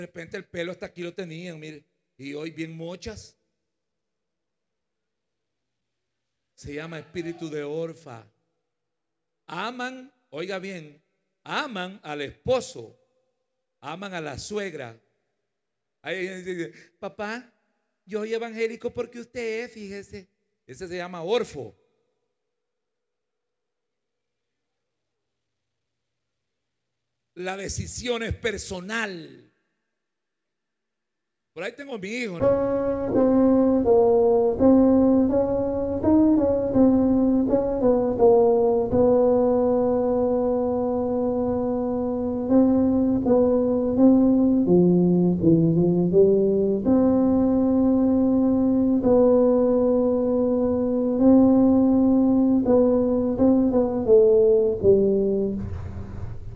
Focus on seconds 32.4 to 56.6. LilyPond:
\new Staff \with { instrumentName = "tuba" } { \time 4/4 \tempo 4 = 83 cis'4 c'4 ais4 c'4 | cis'4 dis'8 cis'8 c'4 cis'8 b8 | ais4 b2.~ | b2 c'4 b4 |
c'4 f4 e8 f8 g4 | c'2. b4~ | b2 c'2 | b4 c'8 b8 a4 g4 | }